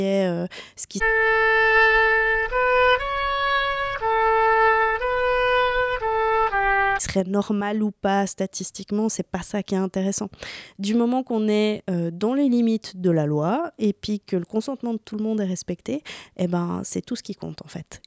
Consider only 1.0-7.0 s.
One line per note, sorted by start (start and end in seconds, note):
1.00 2.49 A4
2.50 2.98 B4
2.98 3.98 C#5
4.00 5.00 A4
5.00 6.00 B4
6.00 6.50 A4
6.50 6.99 G4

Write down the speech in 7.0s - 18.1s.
serait normal ou pas statistiquement. C'est pas ça qui est intéressant. Du moment qu'on est dans les limites de la loi et puis que le consentement de tout le monde est respecté, eh ben c'est tout ce qui compte en fait.